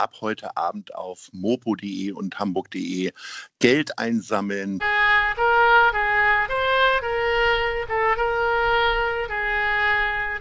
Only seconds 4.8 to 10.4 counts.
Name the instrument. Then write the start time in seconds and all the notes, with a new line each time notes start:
oboe
4.80 G#4
5.37 A#4
5.92 G#4
6.48 C5
7.01 A#4
7.88 A4
8.16 A#4
9.28 G#4